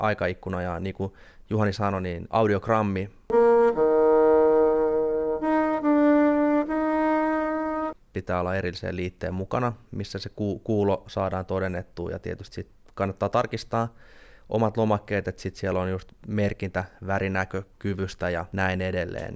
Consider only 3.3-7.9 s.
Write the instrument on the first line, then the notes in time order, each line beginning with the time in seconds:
bassoon
3.30 A#3
3.74 D#3
5.40 D#4
5.82 D4
6.67 D#4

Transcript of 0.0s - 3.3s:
aikaikkuna ja niin kuin Juhani sanoi, niin audiogrammi